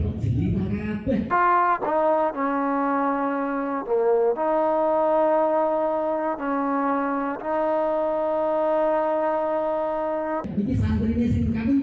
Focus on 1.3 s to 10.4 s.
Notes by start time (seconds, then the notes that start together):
1.30 F4
1.85 D#4
2.34 C#4
3.85 A#3
4.35 D#4
6.38 C#4
7.40 D#4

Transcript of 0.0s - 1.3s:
kok jelita kabeh.